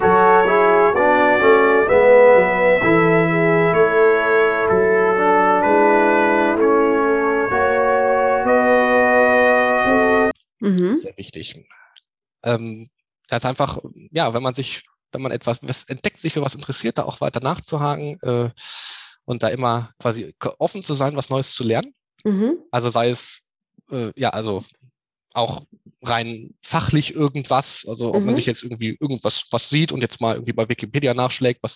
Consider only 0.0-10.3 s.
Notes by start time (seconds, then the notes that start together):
0.00 F#3 F#4 A4 C#5
0.46 E4 G#4
0.92 B3 D4 F#4 D5
1.39 A3 C#4
1.87 G#3 B3 B4 E5
2.34 F#3
2.81 E3 E4 A4
3.29 G#4
3.72 A3 A4 C#5
4.68 F#3 A4
5.16 D4
5.62 G#3 E4 B4
6.55 A3 C#4 C#5
7.04 A4
7.50 A#3 F#4 C#5
8.43 B3 B4 D#5
9.84 C4 A4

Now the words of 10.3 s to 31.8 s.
mhm. sehr wichtig. Ähm, das ist einfach, ja, wenn man sich, wenn man etwas entdeckt, sich für was interessiert, da auch weiter nachzuhaken äh, und da immer quasi offen zu sein, was Neues zu lernen. Mhm. Also sei es, äh, ja, also auch rein fachlich irgendwas, also ob mhm. man sich jetzt irgendwie irgendwas was sieht und jetzt mal irgendwie bei Wikipedia nachschlägt, was